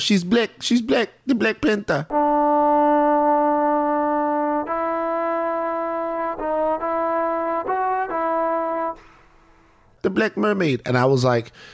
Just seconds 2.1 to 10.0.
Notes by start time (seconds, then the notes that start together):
2.10 D4
4.66 E4
6.39 D#4
6.80 E4
7.67 F#4
8.09 E4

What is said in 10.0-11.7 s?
The Black Mermaid. And I was like,